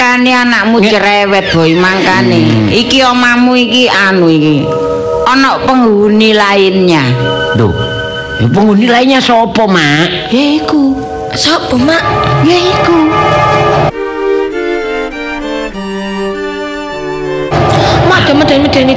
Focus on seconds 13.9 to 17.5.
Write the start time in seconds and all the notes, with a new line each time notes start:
13.90 D#4 G4 A#4
14.50 D4 F4 A4 F5
14.82 C4 D#4
15.10 A#3 D4 A#4 G5
15.40 A3 C5 A5
15.72 G3 G4 D5 A#5
16.33 D4 A5
16.91 D3 F#4
17.24 C5